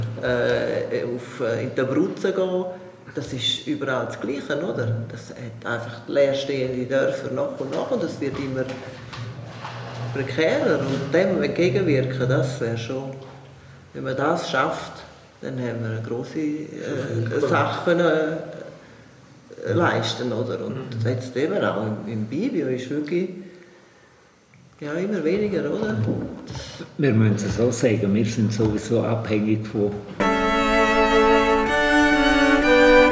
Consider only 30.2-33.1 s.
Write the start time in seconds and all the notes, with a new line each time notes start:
30.20 A3 C#4 A4 E5
31.66 D4 F#5
32.13 C#4
32.62 B3 B4 G5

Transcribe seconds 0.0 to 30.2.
äh, auf, äh, in die Abruzzen gehen, das ist überall das Gleiche, oder? Das hat einfach leerstehende Dörfer nach und nach und das wird immer prekärer und dem entgegenwirken, das wäre schon, wenn man das schafft, dann haben wir eine große äh, Sache können, äh, leisten, oder? Und jetzt eben auch im, im Bibio ist wirklich ja, immer weniger, oder? Wir müssen es so sagen, wir sind sowieso abhängig von,